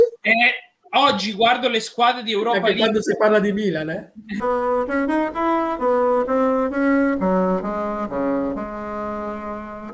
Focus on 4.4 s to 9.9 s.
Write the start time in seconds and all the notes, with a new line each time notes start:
4.40 B3
4.87 C#4
5.07 D#4
5.34 E4
5.78 B3
6.26 C4
6.70 C#4
7.20 F#3
7.62 G#3
8.09 C#3
8.55 G#3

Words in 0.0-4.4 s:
e oggi guardo le squadre di Europa League quando si parla di Milan, eh?